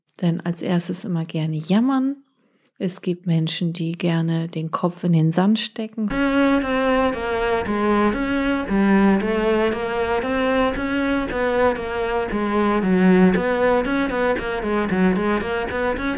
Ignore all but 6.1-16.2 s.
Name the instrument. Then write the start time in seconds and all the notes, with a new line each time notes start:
cello
6.10 C#4
6.62 C4
7.13 A#3
7.66 G#3
8.13 C#4
8.68 G3
9.20 A3
9.72 A#3
10.22 C4
10.76 C#4
11.31 B3
11.75 A#3
12.31 G#3
12.82 F#3
13.36 B3
13.85 C#4
14.09 B3
14.38 A#3
14.63 G#3
14.90 F#3
15.15 G#3
15.41 A#3
15.70 B3
15.97 C#4